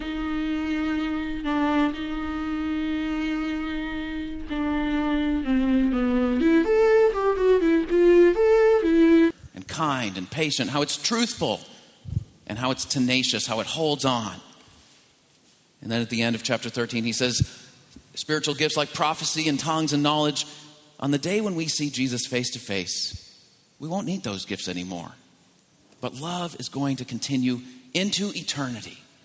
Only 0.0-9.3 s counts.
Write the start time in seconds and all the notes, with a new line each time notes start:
0.00 D#4
1.44 D4
1.93 D#4
4.49 D4
5.44 C4
5.92 B3
6.40 E4
6.64 A4
7.13 G4
7.36 F#4
7.60 E4
7.90 F4
8.35 A4
8.82 E4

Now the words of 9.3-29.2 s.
and kind and patient, how it's truthful, and how it's tenacious, how it holds on. And then at the end of chapter 13, he says, Spiritual gifts like prophecy and tongues and knowledge, on the day when we see Jesus face to face, we won't need those gifts anymore. But love is going to continue into eternity,